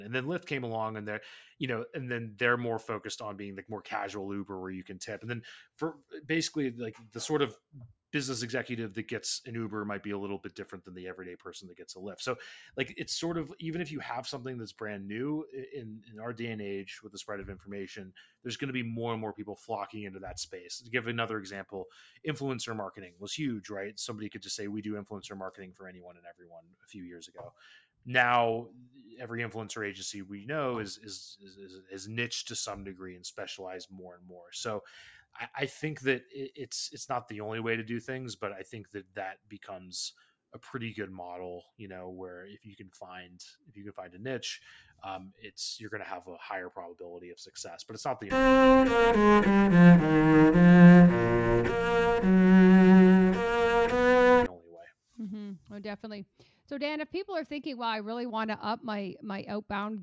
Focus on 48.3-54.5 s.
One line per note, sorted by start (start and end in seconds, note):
48.31 48.86 C4
48.86 49.14 A#3
49.14 49.42 G#3
49.45 49.70 G3
49.70 49.98 F3
49.98 50.53 D#3
50.53 51.09 F3
51.09 51.65 A#2
51.67 52.22 A#3
52.22 53.33 F#3
53.33 53.89 A#3
53.89 54.45 B3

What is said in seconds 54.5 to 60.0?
only way Mm-hmm. Oh, definitely. So, Dan, if people are thinking, "Well, I really want to up my my outbound